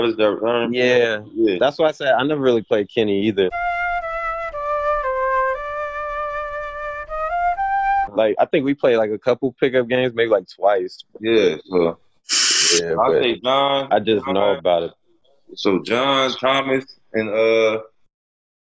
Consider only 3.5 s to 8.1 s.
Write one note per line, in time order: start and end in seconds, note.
3.51 4.01 F5
4.01 4.51 E5
4.52 5.03 D5
5.03 5.54 C5
5.54 7.07 D5
7.07 7.29 D#5
7.29 7.55 F5
7.56 8.07 G5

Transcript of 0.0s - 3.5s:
I just never, I don't- Yeah. yeah. That's why I said I never really played Kenny either.